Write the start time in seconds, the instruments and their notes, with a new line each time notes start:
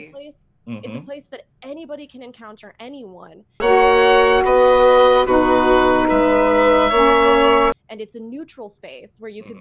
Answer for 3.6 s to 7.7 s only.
3.60 bassoon A#3, saxophone F#4, violin C#5, oboe F#5
4.43 bassoon B3, violin B4, oboe D#5
5.25 bassoon B2, saxophone D#4, violin F#4, oboe B4
6.07 bassoon G#3, violin B4, oboe E5
6.90 bassoon A#3, saxophone C#4, violin C#5